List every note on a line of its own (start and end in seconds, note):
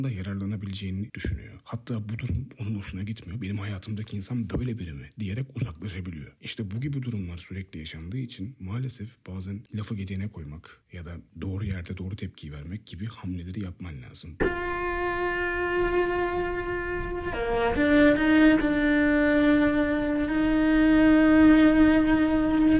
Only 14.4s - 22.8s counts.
14.43 17.33 F4
17.33 17.75 A#3
17.75 18.16 D4
18.16 18.58 D#4
18.60 20.28 D4
20.28 22.80 D#4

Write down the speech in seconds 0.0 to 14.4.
da yararlanabileceğini düşünüyor. Hatta bu durum onun hoşuna gitmiyor. Benim hayatımdaki insan böyle biri mi diyerek uzaklaşabiliyor. İşte bu gibi durumlar sürekli yaşandığı için maalesef bazen lafı gediğine koymak ya da doğru yerde doğru tepkiyi vermek gibi hamleleri yapman lazım.